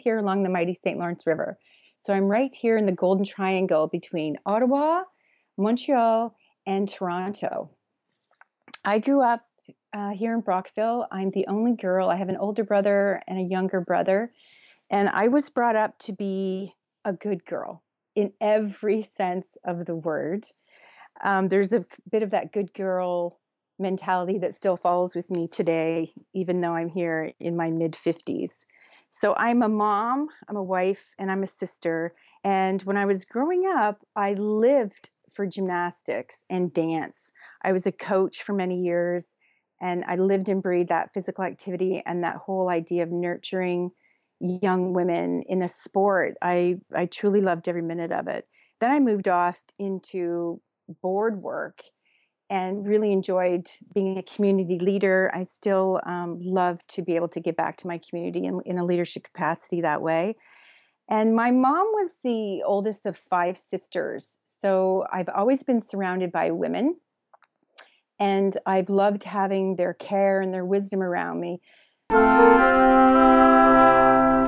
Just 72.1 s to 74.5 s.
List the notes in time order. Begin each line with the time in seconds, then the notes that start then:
72.10 A3 C4 F4 A4
72.35 A#3
72.57 C4 G4
73.11 E4
73.61 C3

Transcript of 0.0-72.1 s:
here along the mighty St. Lawrence River. So I'm right here in the Golden Triangle between Ottawa, Montreal, and Toronto. I grew up uh, here in Brockville. I'm the only girl. I have an older brother and a younger brother. And I was brought up to be a good girl in every sense of the word um, there's a bit of that good girl mentality that still follows with me today, even though I'm here in my mid 50s. So I'm a mom, I'm a wife, and I'm a sister. And when I was growing up, I lived for gymnastics and dance. I was a coach for many years, and I lived and breathed that physical activity and that whole idea of nurturing young women in a sport. I, I truly loved every minute of it. Then I moved off into board work and really enjoyed being a community leader. I still um, love to be able to give back to my community in, in a leadership capacity that way. And my mom was the oldest of five sisters. So I've always been surrounded by women. And I've loved having their care and their wisdom around me